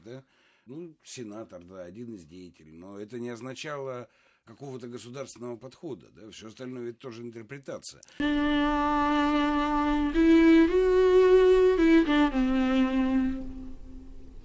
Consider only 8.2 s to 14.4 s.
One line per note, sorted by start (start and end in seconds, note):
8.20 10.13 D4
10.14 10.68 E4
10.68 11.78 F#4
11.78 12.05 E4
12.06 12.31 D4
12.31 13.41 C4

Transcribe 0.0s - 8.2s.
да? Ну, сенатор, да, один из деятелей, но это не означало какого-то государственного подхода, да, все остальное это тоже интерпретация.